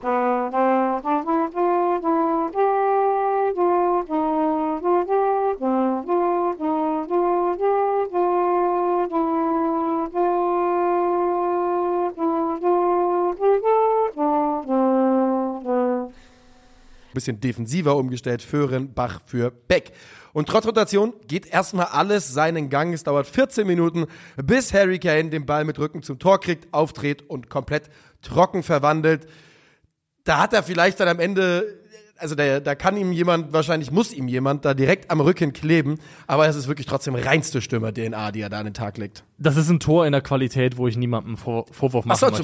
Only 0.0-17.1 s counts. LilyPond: \new Staff \with { instrumentName = "saxophone" } { \time 4/4 \tempo 4 = 119 b4 c'4 d'8 e'8 f'4 | e'4 g'2 f'4 | dis'4. f'8 g'4 c'4 | f'4 dis'4 f'4 g'4 |
f'2 e'2 | f'1 | e'4 f'4. g'8 a'4 | d'4 c'2 b4 | }